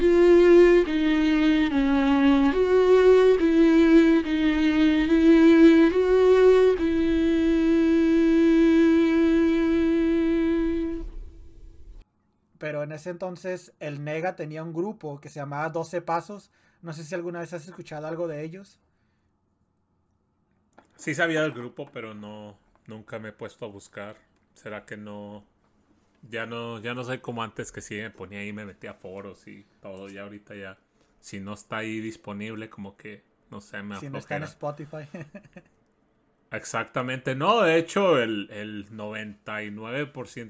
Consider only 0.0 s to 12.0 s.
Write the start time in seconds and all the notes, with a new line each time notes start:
0.00 F4
0.86 D#4
1.70 C#4
2.52 F#4
3.39 E4
4.24 D#4
5.08 E4
5.90 F#4
6.78 E4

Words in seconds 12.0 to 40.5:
pero en ese entonces el Nega tenía un grupo que se llamaba 12 Pasos, no sé si alguna vez has escuchado algo de ellos. Sí sabía del grupo, pero no, nunca me he puesto a buscar. ¿Será que no, ya no, ya no soy como antes que sí me ponía ahí, me metía a foros y todo. Ya ahorita ya, si no está ahí disponible, como que, no sé, me Si no está en Spotify. Exactamente, no, de hecho el, el 99%